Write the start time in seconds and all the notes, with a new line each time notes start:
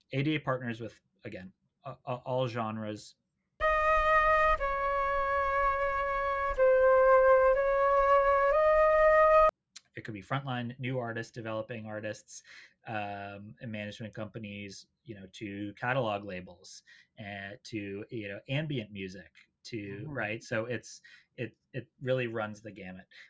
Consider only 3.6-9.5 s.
3.60 D#5
4.58 C#5
6.57 C5
7.54 C#5
8.52 D#5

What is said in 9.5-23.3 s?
It could be frontline new artists developing artists um, and management companies you know to catalog labels and to you know ambient music to mm-hmm. right? So it's it it really runs the gamut.